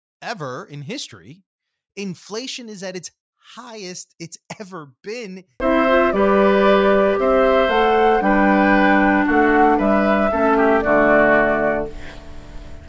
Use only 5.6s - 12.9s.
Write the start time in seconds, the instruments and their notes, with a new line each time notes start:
5.60 bassoon C4, clarinet E4, oboe C5, flute E5
5.88 clarinet F4
6.12 bassoon G3, clarinet G4, oboe B4, flute D5
7.18 bassoon C4, oboe C5, flute E5
7.68 bassoon A3, clarinet A4, flute F#5
8.20 bassoon G3, clarinet D4, oboe B4, flute G5
9.25 bassoon A3, oboe F#4, flute F#5
9.77 bassoon G3, oboe B4, flute E5
10.30 bassoon A3, clarinet C#4, oboe A4
10.57 oboe G4
10.80 bassoon D3, clarinet A3, oboe F#4, flute D5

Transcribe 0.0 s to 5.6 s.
ever in history. Inflation is at its highest it's ever been